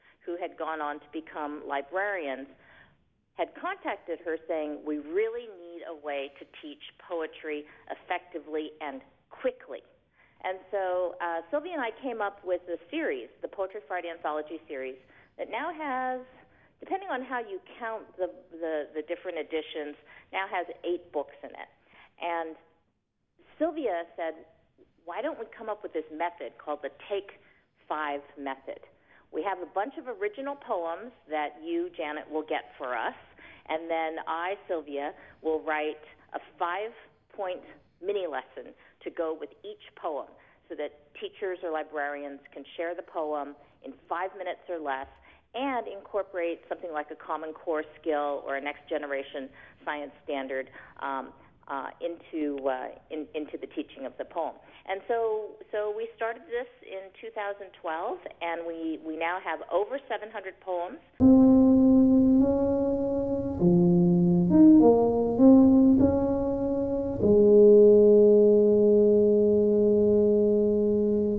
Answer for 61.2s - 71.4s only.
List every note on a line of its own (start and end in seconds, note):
61.20 62.39 C4
62.39 63.59 C#4
63.60 64.50 F3
64.50 64.79 D#4
64.79 65.38 A#3
65.38 65.98 C4
65.99 67.19 C#4
67.22 71.39 G#3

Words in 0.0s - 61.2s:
who had gone on to become librarians had contacted her saying, We really need a way to teach poetry effectively and quickly. And so uh, Sylvia and I came up with a series, the Poetry Friday Anthology series, that now has, depending on how you count the, the, the different editions, now has eight books in it. And Sylvia said, why don't we come up with this method called the Take Five method? We have a bunch of original poems that you, Janet, will get for us, and then I, Sylvia, will write a five point mini lesson to go with each poem so that teachers or librarians can share the poem in five minutes or less and incorporate something like a common core skill or a next generation science standard um, uh, into uh, in, into the teaching of the poem. And so so we started this in 2012, and we we now have over 700 poems